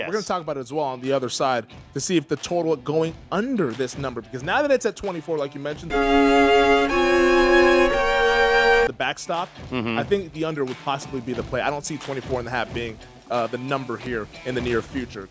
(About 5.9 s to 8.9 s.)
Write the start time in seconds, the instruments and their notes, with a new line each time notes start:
5.90 cello C#4, viola C#4, violin G#4 F5
6.88 cello C4, viola F4, violin C#5 G#5
7.90 cello A#3, viola A#4, violin G5